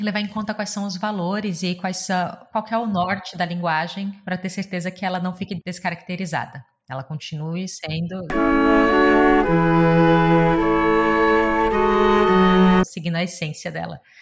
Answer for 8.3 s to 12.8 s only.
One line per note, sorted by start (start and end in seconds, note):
8.30 9.45 A3
8.30 8.89 C#4
8.30 8.88 E4
8.30 9.43 C#5
8.88 9.45 D4
8.88 9.42 F#4
9.42 10.59 E3
9.42 11.71 E4
9.42 10.55 G#4
9.42 10.57 B4
10.55 11.71 A3
10.55 12.82 A4
10.55 11.71 C#5
11.71 12.27 G#3
11.71 12.83 F#4
11.71 12.83 D#5
12.28 12.83 F#3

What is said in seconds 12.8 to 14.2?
seguindo a essência dela,